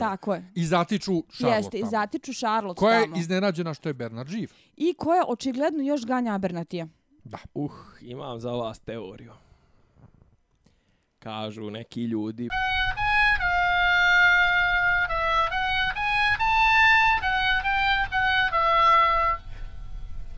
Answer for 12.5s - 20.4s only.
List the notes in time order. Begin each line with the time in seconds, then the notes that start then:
12.50 F#5
12.96 G#5
13.39 F5
15.08 E5
15.50 F#5
15.95 G#5
16.38 A5
17.22 F#5
17.63 G5
18.11 F#5
18.51 E5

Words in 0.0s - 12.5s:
Tako je. I zatiču Charlotte Jeste, i zatiču Charlotte Koja tamo. je iznenađena što je Bernard živ. I koja očigledno još ganja Abernatija. Da. Uh, imam za vas teoriju kažu neki ljudi.